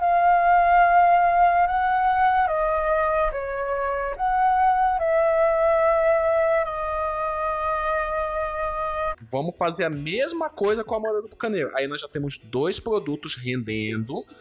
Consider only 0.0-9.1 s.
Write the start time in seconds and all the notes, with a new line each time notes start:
0.00 F5
1.67 F#5
2.47 D#5
3.31 C#5
4.16 F#5
4.98 E5
6.64 D#5